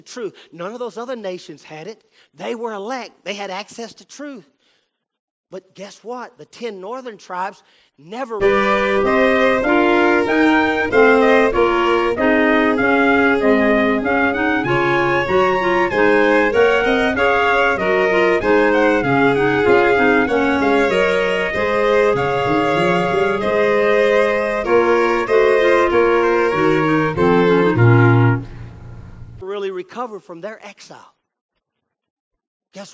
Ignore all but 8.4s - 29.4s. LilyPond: <<
  \new Staff \with { instrumentName = "trumpet" } { \time 4/4 \tempo 4 = 96 d''4 dis''4 f''4 g''4 | f''8 dis''8 cis''4 dis''4 f''4 | dis''4 f''8 fis''8 gis''4 ais''4 | gis''4 fis''4 f''4 dis''4 |
gis''8 fis''8 f''8 fis''8 f''4 fis''8 f''8 | dis''2 f''2 | dis''2 cis''4 dis''4 | cis''8 c''8 cis''4 c''4 ais'4 | }
  \new Staff \with { instrumentName = "violin" } { \time 4/4 b'4 c''4 ais'2 | c''4 ais'4 gis'2~ | gis'2 cis''2 | c''4 cis''8 dis''8 cis''4 ais'4 |
c''4 gis'2 cis''4~ | cis''4 c''4 cis''2 | c''2 ais'4 c''4 | ais'2 a'4 f'4 | }
  \new Staff \with { instrumentName = "clarinet" } { \time 4/4 g'2 f'4 dis'4 | c'4 f'4 dis'4 cis'4 | gis4 cis'8 dis'8 f'4 fis'8 f'8 | dis'4 ais'4 gis'4 fis'8 f'8 |
dis'4 cis'8 dis'8 f'8 dis'8 cis'4 | ais'4 gis'2.~ | gis'2 f'4 fis'8 f'8~ | f'4 fis'8 dis'8 c'8 cis'16 dis'16 cis'4 | }
  \new Staff \with { instrumentName = "tuba" } { \time 4/4 g4 c'4 d'4 dis'4 | a4 ais4 c'4 cis'4 | c'4 cis'4 cis4 fis4 | gis4 ais8 c'8 cis'4 fis4 |
gis4 cis4 cis'8 c'8 ais8 gis8 | fis4 gis4 cis8 dis8 f8 g8 | gis2 ais4 a4 | ais4 dis4 f4 ais,4 | }
>>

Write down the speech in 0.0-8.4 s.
truth. None of those other nations had it. They were elect. They had access to truth. But guess what? The 10 northern tribes never